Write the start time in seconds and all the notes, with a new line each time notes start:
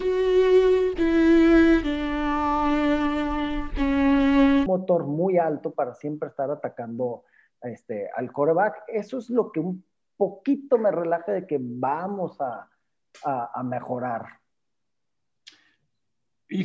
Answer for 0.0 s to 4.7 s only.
0.00 F#4
0.98 E4
1.83 D4
3.77 C#4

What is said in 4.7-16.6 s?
motor muy alto para siempre estar atacando este, al coreback. Eso es lo que un poquito me relaja de que vamos a, a, mejorar. Y